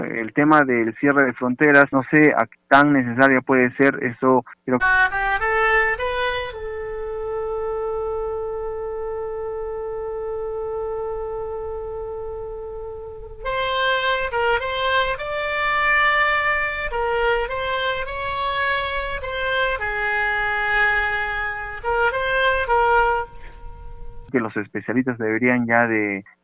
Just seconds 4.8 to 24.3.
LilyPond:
\new Staff \with { instrumentName = "oboe" } { \time 4/4 \tempo 4 = 104 fis'8 g'8 a'4 b'4 a'4~ | a'1~ | a'1~ | a'2. c''4~ |
c''8 ais'8 c''4 d''2~ | d''4 ais'4 c''4 cis''4~ | cis''4 c''4 gis'2~ | gis'4. ais'8 c''4 ais'4 | }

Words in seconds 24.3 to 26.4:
que los especialistas deberían ya de